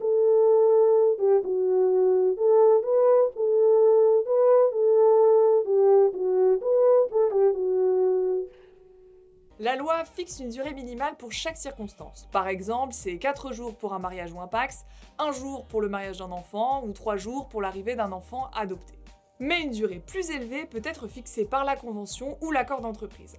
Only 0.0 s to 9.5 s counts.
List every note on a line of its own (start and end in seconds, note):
0.00 1.18 A4
1.18 1.42 G4
1.43 2.37 F#4
2.37 2.83 A4
2.83 3.30 B4
3.35 4.25 A4
4.25 4.71 B4
4.71 5.65 A4
5.65 6.12 G4
6.13 6.60 F#4
6.61 7.08 B4
7.11 7.31 A4
7.31 7.54 G4
7.54 8.48 F#4